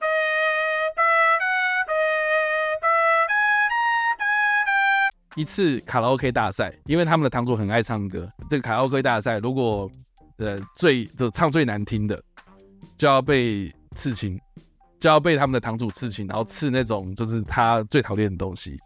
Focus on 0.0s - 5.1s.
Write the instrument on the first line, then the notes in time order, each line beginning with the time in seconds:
trumpet
0.01 D#5
0.96 E5
1.39 F#5
1.87 D#5
2.82 E5
3.27 G#5
3.69 A#5
4.19 G#5
4.65 G5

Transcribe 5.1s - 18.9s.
一次卡拉 OK 大赛，因为他们的堂主很爱唱歌。这个卡拉 OK 大赛，如果 呃最就唱最难听的，就要被刺青，就要被他们的堂主刺青，然后刺那种就是他最讨厌的东西。